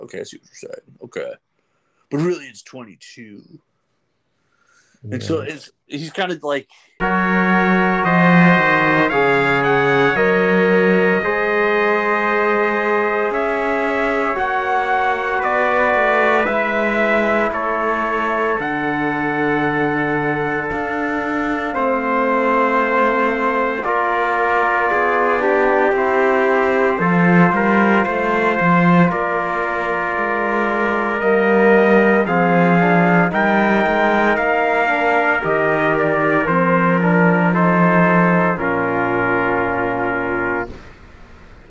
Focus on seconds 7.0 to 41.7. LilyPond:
<<
  \new Staff \with { instrumentName = "trumpet" } { \time 4/4 \tempo 4 = 57 cis''4 dis''4 f''8 fis''8 dis''4~ | dis''2 e''4 fis''4 | d''4 e''4 cis''4 fis''4~ | fis''4 f''2. |
d''2 c''2~ | c''4 d''2 dis''4 | f''4 g''4 f''4 dis''8 d''8 | c''8 ais'8 c''4 ais'2 | }
  \new Staff \with { instrumentName = "trumpet" } { \time 4/4 ais'4 c''4 cis''2 | c''2 cis''2 | b'2 a'2~ | a'2 c''2 |
ais'4 gis'8 g'4. a'8 ais'8 | c''4 ais'2. | gis'4 ais'2.~ | ais'4 a'4 f'2 | }
  \new Staff \with { instrumentName = "trombone" } { \time 4/4 fis'2 gis'4 ais'4 | gis'2. fis'4~ | fis'4 e'2 d'4~ | d'2 c'2 |
f'4. d'8 e'4 f'4~ | f'2. ais4 | c'8 d'8 dis'4. d'8 g'4 | c'8 d'8 dis'4 cis'2 | }
  \new Staff \with { instrumentName = "cello" } { \time 4/4 fis4 f8 dis8 cis4 fis4 | gis2 cis'4 ais4 | b8 a8 gis4 a4 d4~ | d4 d'4 a2 |
ais4 b4 c'4 f8 g8 | a8 f8 ais4 gis4 g4 | f4 g8 gis8 ais4 dis4 | f2 ais,2 | }
>>